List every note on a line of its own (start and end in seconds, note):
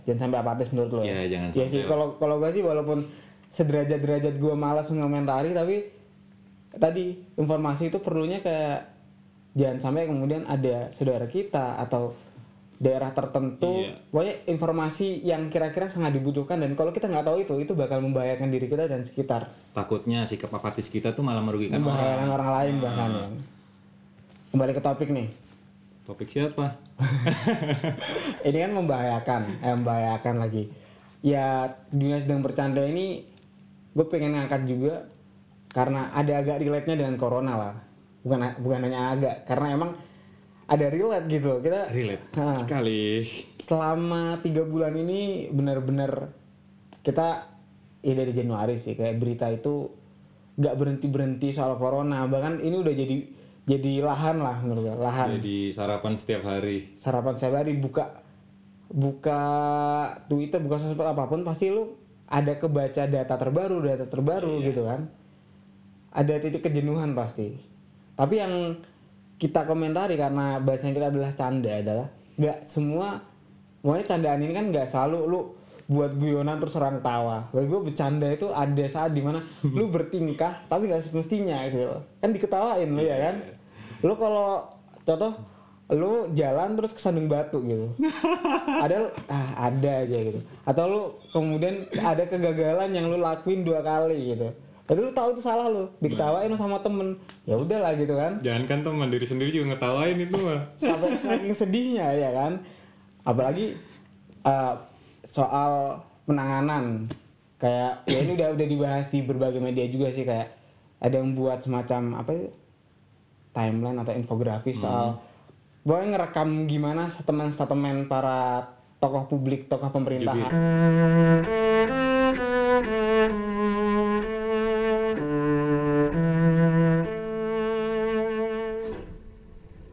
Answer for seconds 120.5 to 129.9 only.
120.50 121.44 E3
121.45 121.88 A3
121.88 122.35 C4
122.37 122.84 B3
122.85 123.30 A3
123.30 124.22 G#3
124.22 125.16 A3
125.18 126.12 D3
126.12 127.04 E3
127.04 128.92 A3